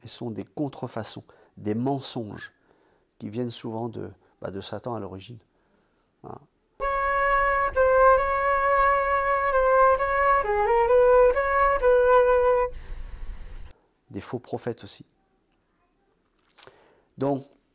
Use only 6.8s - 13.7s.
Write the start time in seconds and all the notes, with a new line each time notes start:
6.80 C#5
7.75 C5
8.17 C#5
9.52 C5
9.98 C#5
10.43 G#4
10.66 A#4
10.87 B4
11.34 C#5
11.80 B4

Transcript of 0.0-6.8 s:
Elles sont des contrefaçons, des mensonges qui viennent souvent de, bah, Satan à l'origine. Voilà.